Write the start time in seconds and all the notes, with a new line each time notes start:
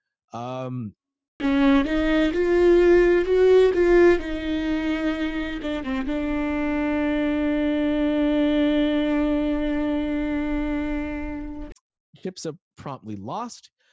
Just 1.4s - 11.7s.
1.40 C#4
1.84 D#4
2.33 F4
3.25 F#4
3.74 F4
4.19 D#4
5.62 D4
5.83 C4
6.06 D4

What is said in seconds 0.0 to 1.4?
Um,